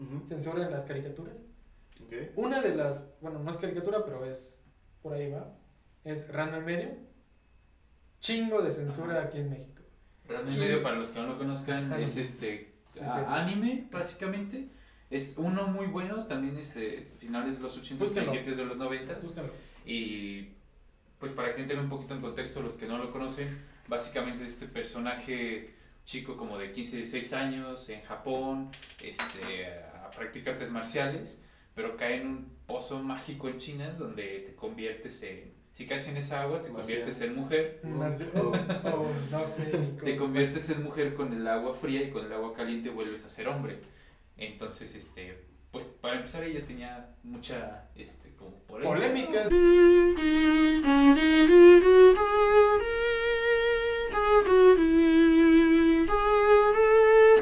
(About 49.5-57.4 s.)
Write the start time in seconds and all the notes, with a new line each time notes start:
49.50 F4
50.17 D#4
50.83 C#4
51.16 D#4
51.48 F4
51.81 F#4
52.15 G#4
52.80 A#4
54.12 G#4
54.46 F#4
54.76 E4
56.08 G#4
56.73 A4